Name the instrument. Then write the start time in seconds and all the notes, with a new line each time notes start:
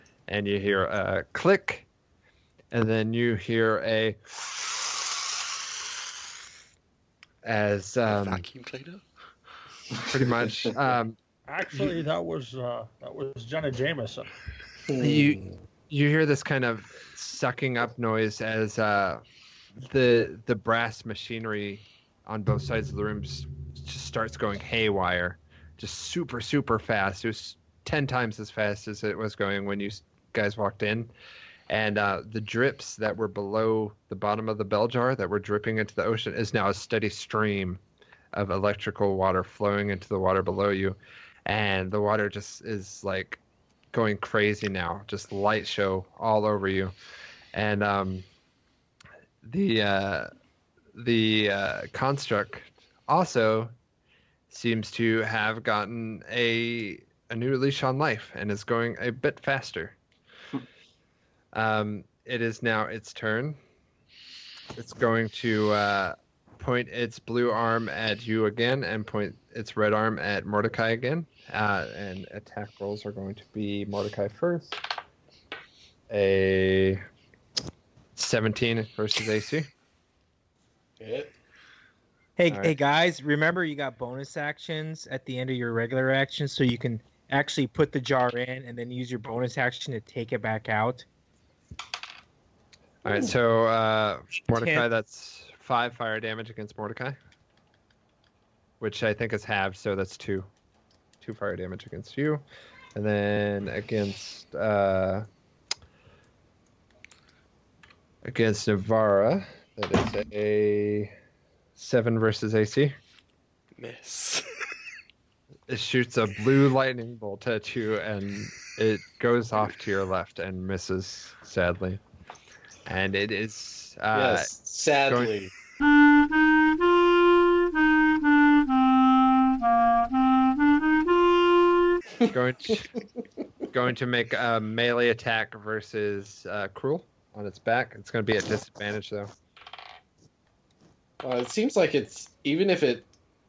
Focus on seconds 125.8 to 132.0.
clarinet
125.80 D4
126.28 D#4
126.77 F4
127.71 D#4
128.19 D4
128.65 C4
129.59 A#3
130.10 C4
130.56 D4
130.79 D#4
131.04 F4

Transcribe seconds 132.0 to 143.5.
going to, going to make a melee attack versus uh, Cruel on its back. It's going to be at disadvantage though. Uh, it seems like it's even if it,